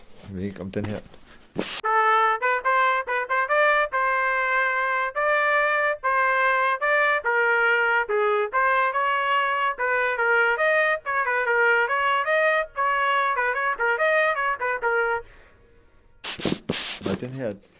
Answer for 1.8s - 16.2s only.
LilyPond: \new Staff \with { instrumentName = "trumpet" } { \time 4/4 \tempo 4 = 143 a'4. b'8 c''4 b'8 c''8 | d''4 c''2. | d''2 c''2 | d''4 ais'2 gis'4 |
c''4 cis''2 b'4 | ais'4 dis''4 cis''8 b'8 ais'4 | cis''4 dis''4 cis''4. b'8 | cis''8 ais'8 dis''4 cis''8 b'8 ais'4 | }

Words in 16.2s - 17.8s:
Nej, den her...